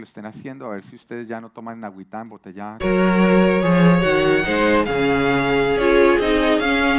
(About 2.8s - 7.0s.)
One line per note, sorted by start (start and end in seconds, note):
2.80 3.62 F#3
2.80 3.62 F#4
2.80 3.62 A#4
2.80 4.01 C#5
3.62 4.03 F3
3.62 4.01 G#4
3.62 4.44 C#5
4.01 4.45 D#3
4.01 4.42 F#4
4.01 4.83 F#5
4.43 4.87 G#3
4.43 4.85 D#4
4.43 4.86 C5
4.85 5.76 C#3
4.85 5.78 C#4
4.85 6.99 G#4
4.85 5.77 F5
5.76 6.17 C#4
5.76 6.21 F4
5.76 6.18 C#5
6.18 6.58 C4
6.18 6.61 D#4
6.18 6.59 D#5
6.58 6.99 C#4
6.58 6.99 F5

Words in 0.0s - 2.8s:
lo estén haciendo, a ver si ustedes ya no toman agüita en botella,